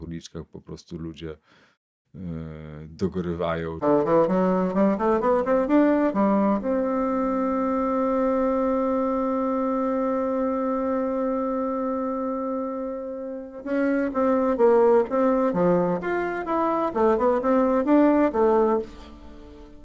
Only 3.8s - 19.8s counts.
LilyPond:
\new Staff \with { instrumentName = "bassoon" } { \time 4/4 \tempo 4 = 128 d8 e8 fis4 g8 a8 b8 c'8 | d'4 g4 c'2~ | c'1~ | c'1~ |
c'1~ | c'4 cis'4 c'4 ais4 | c'4 f4 f'4 e'4 | a8 b8 c'4 d'4 a4 | }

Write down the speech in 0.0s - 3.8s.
uliczkach po prostu ludzie dogorywają,